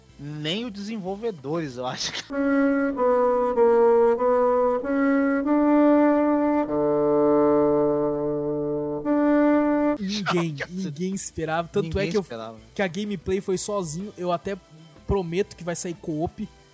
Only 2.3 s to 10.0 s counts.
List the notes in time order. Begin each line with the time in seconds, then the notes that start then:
2.30 C#4
2.96 B3
3.54 A#3
4.16 B3
4.83 C#4
5.44 D4
6.67 D3
9.03 D4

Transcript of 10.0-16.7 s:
Ninguém, ninguém esperava. Tanto ninguém é que, eu, que a gameplay foi sozinho. Eu até prometo que vai sair co-op,